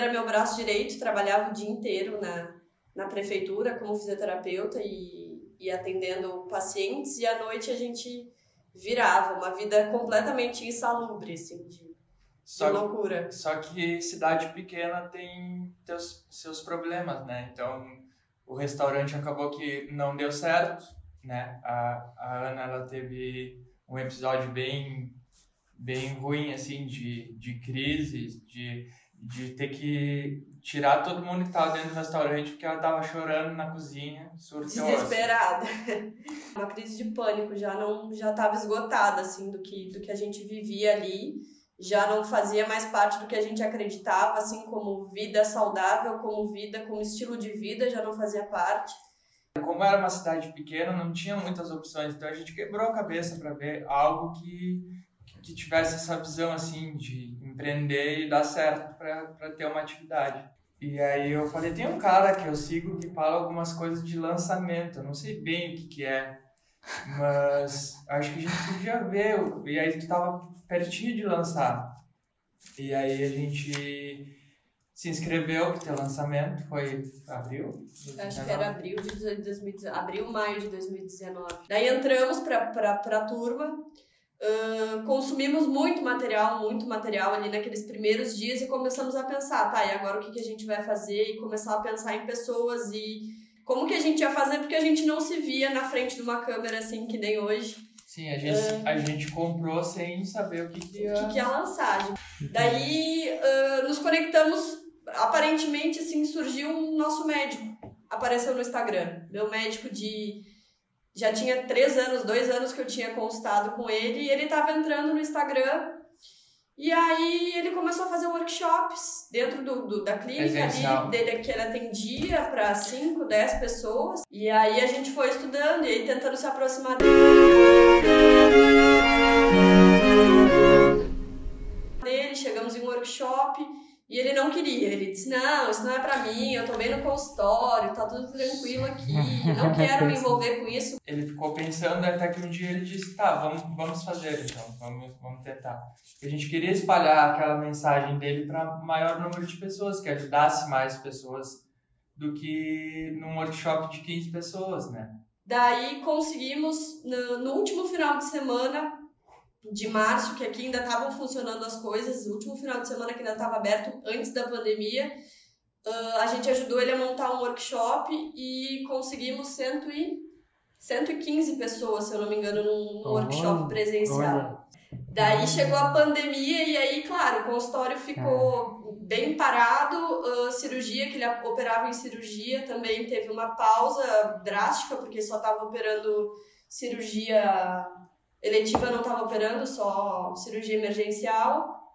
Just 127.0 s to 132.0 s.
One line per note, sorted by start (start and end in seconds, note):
127.00 127.50 C#4
127.00 128.00 F4
127.00 127.51 G#4
127.00 128.02 C#5
127.52 128.01 A#3
127.52 128.03 A#4
128.01 128.52 C4
128.01 128.50 D#4
128.01 129.02 G#4
128.01 128.50 D#5
128.50 130.00 C#4
128.50 129.00 C#4
128.50 129.49 F5
129.00 129.49 A#3
129.00 130.02 A#4
129.51 129.98 F#3
129.51 130.46 D#5
129.98 130.48 G#3
129.98 130.49 C4
129.98 130.27 G#4
130.27 130.50 F#4
130.46 130.99 C#3
130.46 131.00 F4
130.46 130.95 C#5
130.52 131.02 G#3